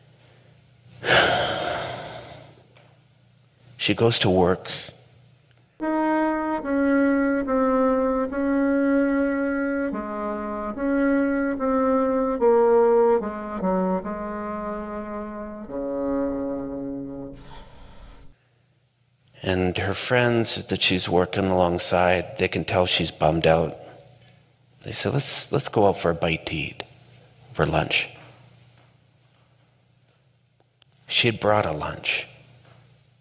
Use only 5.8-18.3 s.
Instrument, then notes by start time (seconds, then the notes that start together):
bassoon
5.80 D#4
6.63 C#4
7.46 C4
8.30 C#4
9.92 G#3
10.74 C#4
11.58 C4
12.39 A#3
13.20 G#3
13.60 F#3
14.03 G#3
15.67 C#3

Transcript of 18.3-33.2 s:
and her friends that she's working alongside, they can tell she's bummed out. They said, let's, let's go out for a bite to eat, for lunch. She had brought a lunch,